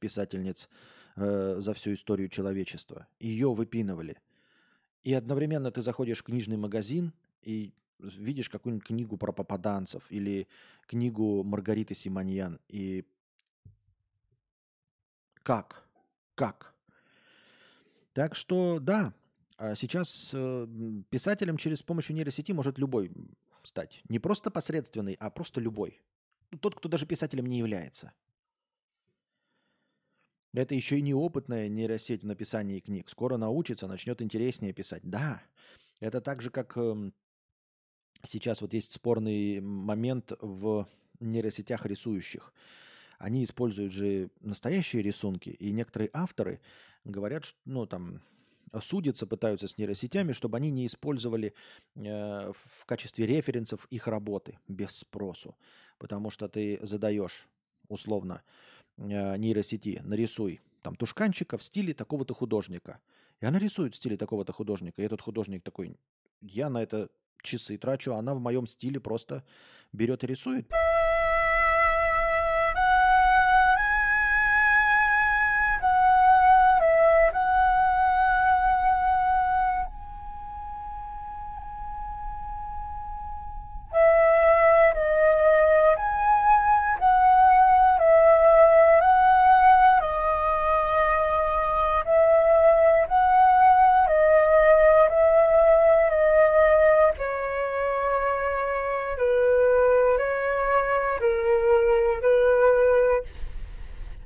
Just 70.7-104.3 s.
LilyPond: \new Staff \with { instrumentName = "flute" } { \time 4/4 \tempo 4 = 59 e''2 fis''4 gis''4~ | gis''4 fis''4 e''8 fis''4.~ | fis''4 gis''2.~ | gis''4 e''4 dis''4 gis''4 |
fis''4 e''4 fis''4 dis''4~ | dis''4 e''4 fis''4 dis''4 | e''4 dis''4 cis''2 | b'4 cis''4 ais'4 b'4 | }